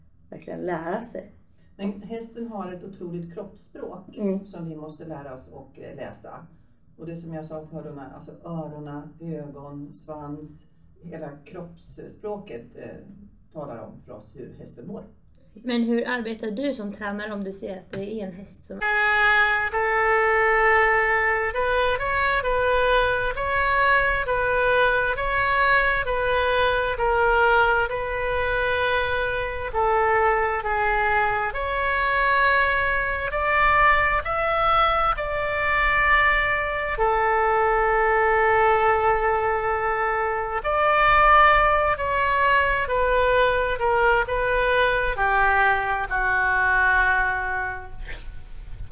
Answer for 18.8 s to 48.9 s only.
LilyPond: \new Staff \with { instrumentName = "oboe" } { \time 4/4 \tempo 4 = 66 gis'4 a'2 b'8 cis''8 | b'4 cis''4 b'4 cis''4 | b'4 ais'4 b'2 | a'4 gis'4 cis''2 |
d''4 e''4 d''2 | a'1 | d''4. cis''4 b'4 ais'8 | b'4 g'4 fis'2 | }